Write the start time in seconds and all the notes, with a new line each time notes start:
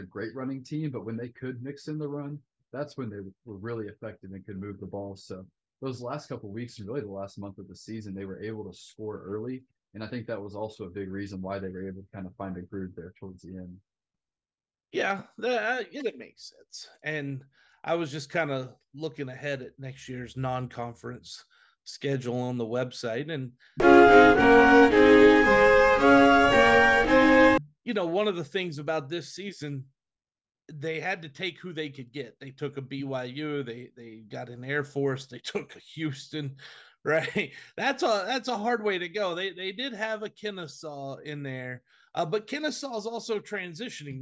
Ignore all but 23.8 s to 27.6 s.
23.80 C#4 F4 G#4 F5
24.07 C4 D#4
24.35 A#3 C#4 A#4 F#5
24.89 C4 D#4 G#4 G#5
25.43 G#3 G#4 C5
25.97 C#4 C#5 F5
26.51 A#3 A#4 G5
27.04 C4 D#4 C5 G#5